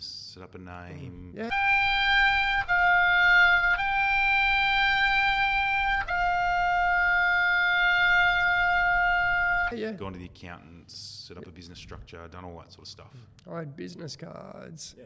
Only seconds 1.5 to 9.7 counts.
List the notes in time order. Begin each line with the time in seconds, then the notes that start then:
1.50 G5
2.68 F5
3.77 G5
6.07 F5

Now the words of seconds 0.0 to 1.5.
set up a name, mm. Yeah,